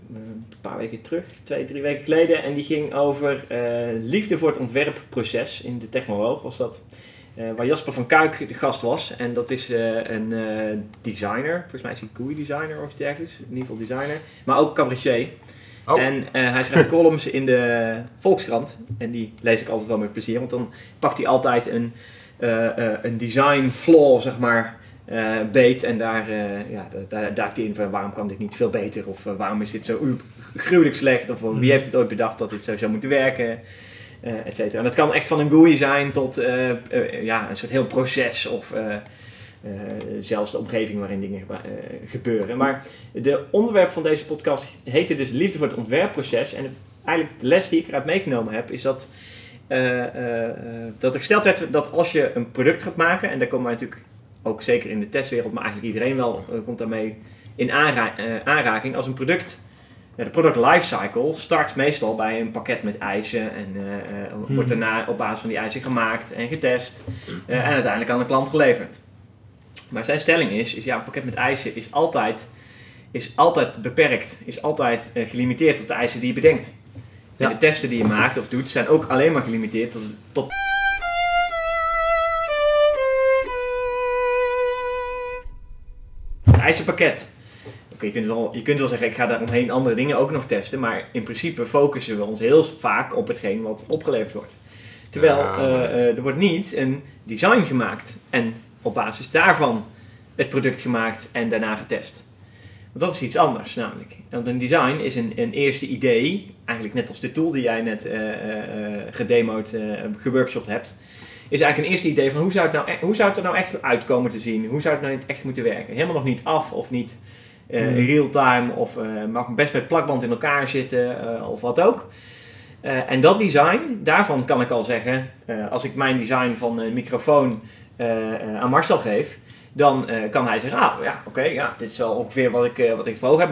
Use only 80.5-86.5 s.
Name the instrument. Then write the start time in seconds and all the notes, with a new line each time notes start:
violin
80.50 G5
81.01 F5
81.50 E5
82.48 D5
82.95 C5
83.46 B4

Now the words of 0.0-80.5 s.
een paar weken terug, twee, drie weken geleden. En die ging over eh, liefde voor het ontwerpproces in de Technoloog, was dat. Eh, waar Jasper van Kuik de gast was. En dat is eh, een eh, designer. Volgens mij is hij GUI designer of iets dergelijks. In ieder geval designer. Maar ook cabaretier. Oh. En hij schrijft columns in de Volkskrant. En die lees ik altijd wel met plezier. Want dan pakt hij altijd een, een design flaw, zeg maar, beet. En daar, ja, daar, duikt hij in van waarom kan dit niet veel beter? Of waarom is dit zo gruwelijk slecht? Of wie heeft het ooit bedacht dat dit zo zou moeten werken? Eh et cetera. En dat kan echt van een GUI zijn tot eh, eh, ja, een soort heel proces of zelfs de omgeving waarin dingen gebeuren. Maar de onderwerp van deze podcast heette dus Liefde voor het ontwerpproces. En eigenlijk de les die ik eruit meegenomen heb is dat, dat er gesteld werd dat als je een product gaat maken, en daar komen wij natuurlijk ook zeker in de testwereld, maar eigenlijk iedereen wel komt daarmee in aanra- aanraking, als een product ja, de product lifecycle start meestal bij een pakket met eisen en eh, eh, wordt daarna op basis van die eisen gemaakt en getest eh, en uiteindelijk aan de klant geleverd. Maar zijn stelling is, is ja, een pakket met eisen is altijd, is altijd beperkt, is altijd gelimiteerd tot de eisen die je bedenkt. Ja. En de testen die je maakt of doet zijn ook alleen maar gelimiteerd tot, tot